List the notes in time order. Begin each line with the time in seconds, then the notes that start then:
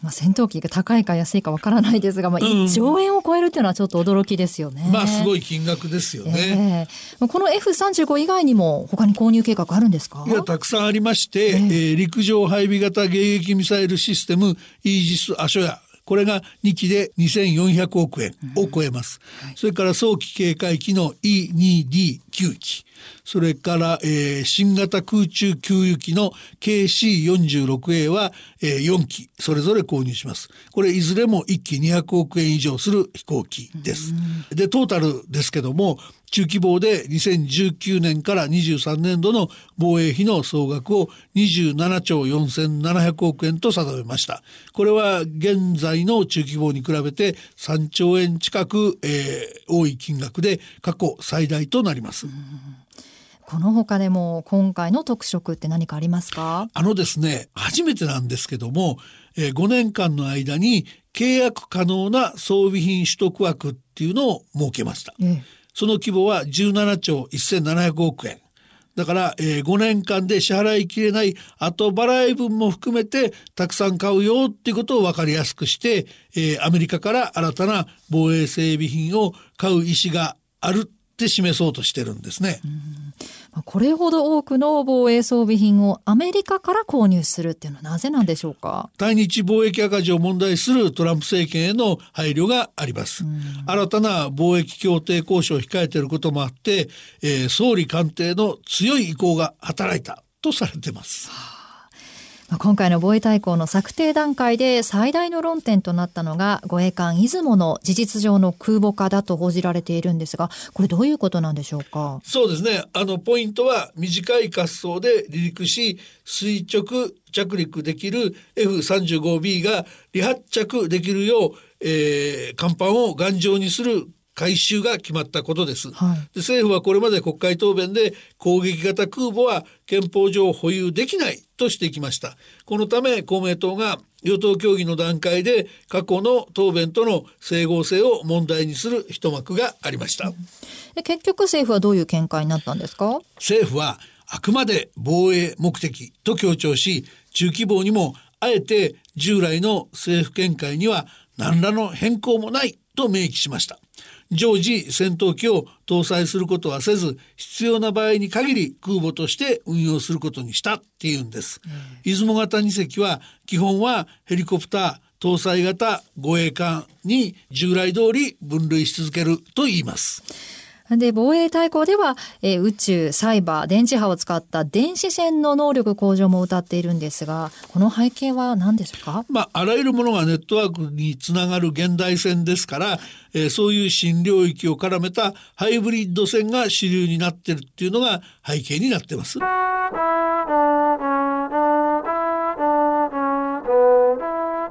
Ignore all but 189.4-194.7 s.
189.40 F#4
189.94 E4
190.47 D4
190.99 C#4
191.50 D4
192.05 E4
192.57 D4
193.10 C#4
193.66 B3
194.19 E4